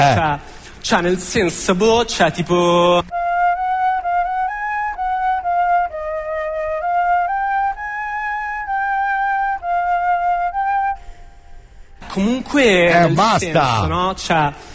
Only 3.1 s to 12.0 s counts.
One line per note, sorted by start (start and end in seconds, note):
3.10 3.54 F5
3.54 4.01 F#5
4.02 4.24 F5
4.24 4.47 F#5
4.47 4.94 G#5
4.95 5.42 F#5
5.42 5.89 F5
5.89 6.81 D#5
6.81 7.27 F5
7.27 7.73 G5
7.75 8.66 G#5
8.66 9.59 G5
9.61 10.51 F5
10.51 10.98 G5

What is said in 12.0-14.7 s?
Comunque. Eh, nel basta. senso, no? Cioè.